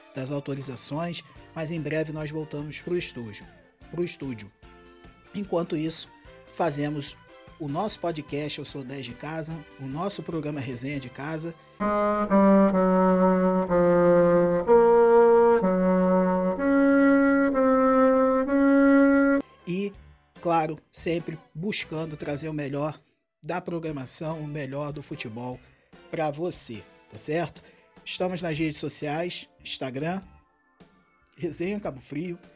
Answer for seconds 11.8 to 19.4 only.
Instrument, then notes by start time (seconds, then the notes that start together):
bassoon
11.80 G#3
12.29 G3
12.72 F#3
13.68 F3
14.66 A#3
15.61 F#3
16.56 C#4
17.52 C4
18.45 C#4